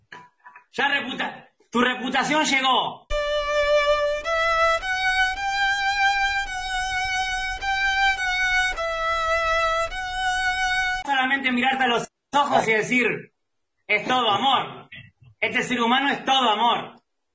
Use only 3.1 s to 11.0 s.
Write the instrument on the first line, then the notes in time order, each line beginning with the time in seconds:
violin
3.10 D5
4.23 E5
4.81 F#5
5.36 G5
6.46 F#5
7.61 G5
8.16 F#5
8.76 E5
9.90 F#5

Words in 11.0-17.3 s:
Solamente mirarte a los ojos y decir, es todo amor. Este ser humano es todo amor.